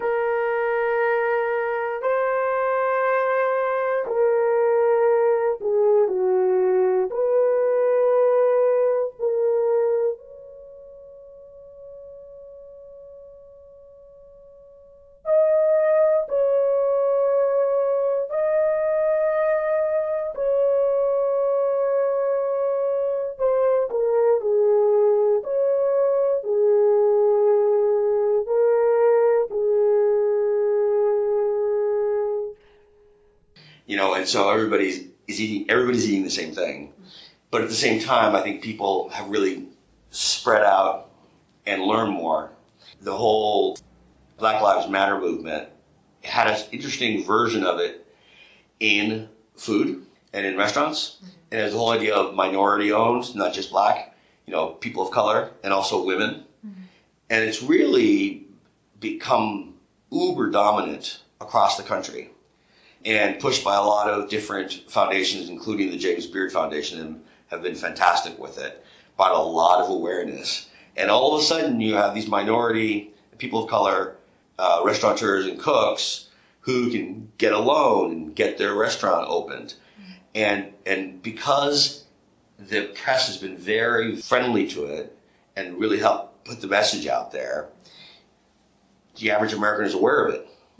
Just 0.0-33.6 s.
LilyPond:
\new Staff \with { instrumentName = "horn" } { \time 4/4 \tempo 4 = 59 ais'2 c''2 | ais'4. gis'8 fis'4 b'4~ | b'4 ais'4 cis''2~ | cis''2. dis''4 |
cis''2 dis''2 | cis''2. c''8 ais'8 | gis'4 cis''4 gis'2 | ais'4 gis'2. | }